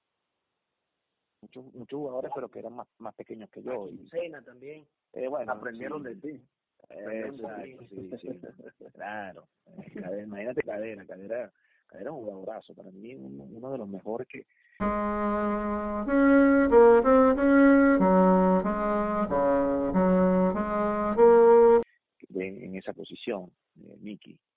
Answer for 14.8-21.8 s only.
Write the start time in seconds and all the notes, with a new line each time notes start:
14.80 G#3
16.06 C#4
16.70 A#3
17.03 C4
17.35 C#4
17.99 F#3
18.63 G#3
19.29 C#3
19.93 F#3
20.53 G#3
21.16 A#3